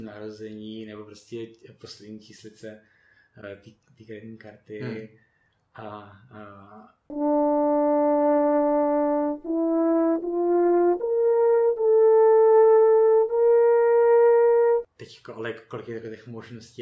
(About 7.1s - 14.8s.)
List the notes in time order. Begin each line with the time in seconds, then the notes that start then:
7.10 D4
9.44 E4
10.22 F4
11.00 A#4
11.76 A4
13.29 A#4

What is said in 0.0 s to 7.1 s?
narození nebo prostě poslední číslice eh, té kreditní karty. Hmm a, a